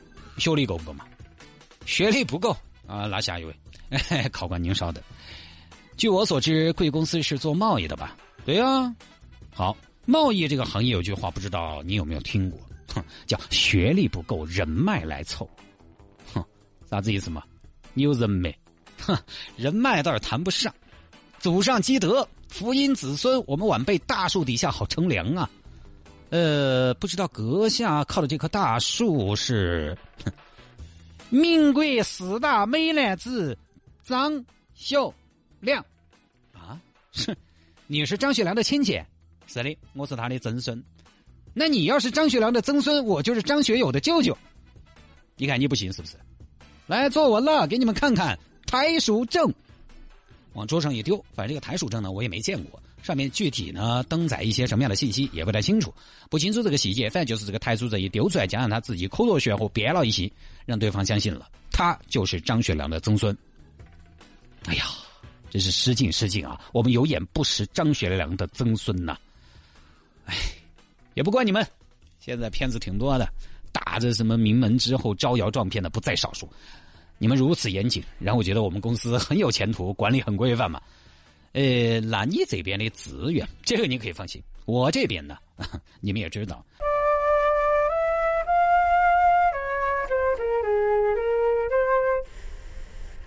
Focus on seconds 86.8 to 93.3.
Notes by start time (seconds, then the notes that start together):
86.80 D5
87.89 E5
88.45 F5
89.52 C#5
90.09 C5
90.38 A#4
90.62 G#4
91.15 A#4
91.69 C5